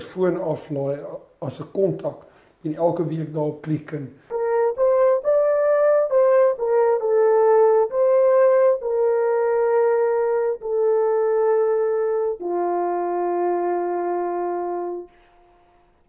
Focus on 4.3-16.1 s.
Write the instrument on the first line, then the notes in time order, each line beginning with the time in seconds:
horn
4.30 A#4
4.76 C5
5.24 D5
6.10 C5
6.58 A#4
6.99 A4
7.90 C5
8.81 A#4
10.61 A4
12.39 F4